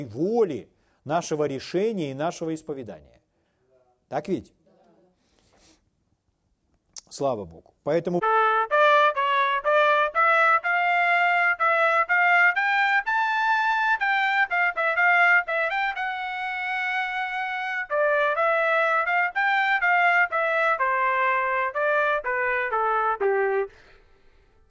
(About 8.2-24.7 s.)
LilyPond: \new Staff \with { instrumentName = "trumpet" } { \time 4/4 \tempo 4 = 124 a'4 d''4 cis''4 d''4 | e''4 f''2 e''4 | f''4 g''4 a''2 | g''4 f''8 e''8 f''4 e''8 g''8 |
fis''1 | d''4 e''4. f''8 g''4 | f''4 e''4 c''2 | d''4 b'4 a'4 g'4 | }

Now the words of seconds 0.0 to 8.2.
воли, нашего решения и нашего исповедания. Так ведь? Слава Богу. Поэтому